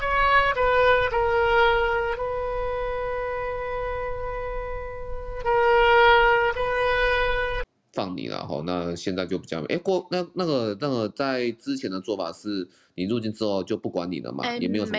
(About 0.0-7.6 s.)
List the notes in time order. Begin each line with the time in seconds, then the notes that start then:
0.00 C#5
0.55 B4
1.12 A#4
2.17 B4
5.43 A#4
6.55 B4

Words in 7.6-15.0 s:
放你了哈，那现在就比较哎过那那个那个在之前的做法是，你入境之后就不管你了嘛，欸、也没有什么。